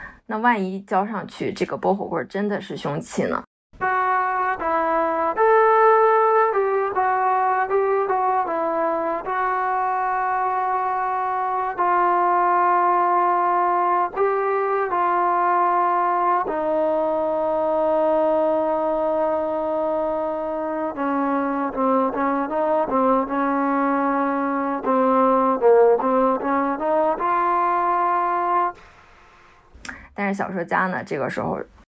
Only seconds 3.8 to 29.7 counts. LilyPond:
\new Staff \with { instrumentName = "trombone" } { \time 4/4 \tempo 4 = 77 fis'4 e'4 a'4. g'8 | fis'4 g'8 fis'8 e'4 fis'4~ | fis'2~ fis'16 f'4.~ f'16~ | f'4~ f'16 g'4 f'4.~ f'16~ |
f'16 dis'2.~ dis'8.~ | dis'2 cis'4 c'8 cis'8 | dis'8 c'8 cis'2 c'4 | ais8 c'8 cis'8 dis'8 f'2 | }